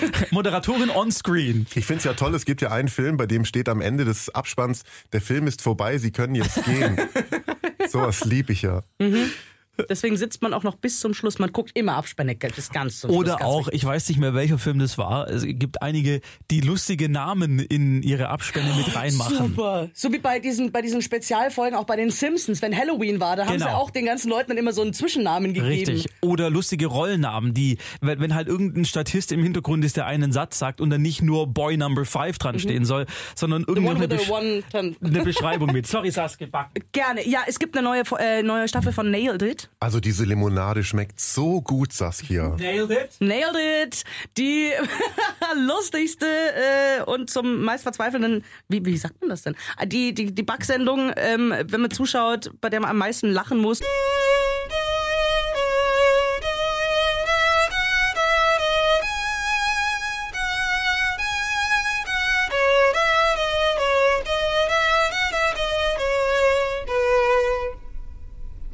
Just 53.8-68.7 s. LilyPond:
\new Staff \with { instrumentName = "violin" } { \time 4/4 \tempo 4 = 138 cis''2 dis''2 | cis''2 dis''2 | e''4 fis''4 e''4 dis''4 | gis''2. fis''4~ |
fis''4 gis''2 fis''4 | cis''4 e''4 dis''4 cis''4 | dis''4 e''4 fis''8 e''8 dis''4 | cis''2 b'2 | }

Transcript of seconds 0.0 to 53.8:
Moderatorin on screen. Ich finde es ja toll, es gibt ja einen Film, bei dem steht am Ende des Abspanns, der Film ist vorbei, Sie können jetzt gehen. Sowas lieb ich ja. Deswegen sitzt man auch noch bis zum Schluss. Man guckt immer Abspanne, das ist ganz zum Schluss. Oder auch, wichtig. ich weiß nicht mehr, welcher Film das war. Es gibt einige, die lustige Namen in ihre Abspende mit reinmachen. Super. So wie bei diesen, bei diesen Spezialfolgen, auch bei den Simpsons, wenn Halloween war, da haben Genau. sie auch den ganzen Leuten dann immer so einen Zwischennamen gegeben. Richtig. Oder lustige Rollnamen, die, wenn, wenn halt irgendein Statist im Hintergrund ist, der einen Satz sagt und dann nicht nur Boy Number Five dran stehen soll, sondern Mhm. Irgendeine Besch eine Beschreibung mit. Sorry, Saskia. Gerne. Ja, es gibt eine neue, äh, neue Staffel von Nailed It. Also diese Limonade schmeckt so gut, Saskia. Nailed it. Nailed It. Die lustigste äh, und zum meist verzweifelnden, wie, wie sagt man das denn? Die, die, die Backsendung, ähm, wenn man zuschaut, bei der man am meisten lachen muss